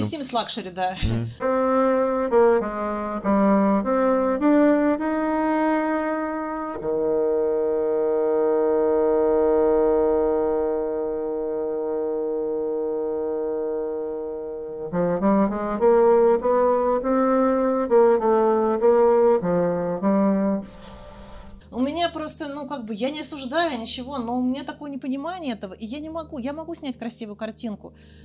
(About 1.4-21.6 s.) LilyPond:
\new Staff \with { instrumentName = "bassoon" } { \time 4/4 \tempo 4 = 100 c'4. ais8 gis4 g4 | c'4 d'4 dis'2~ | dis'4 dis2.~ | dis1~ |
dis1~ | dis2~ dis8 f8 g8 gis8 | ais4 b4 c'4. ais8 | a4 ais4 f4 g4 | }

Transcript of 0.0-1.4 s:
несовместим с luxury, да. Мгм.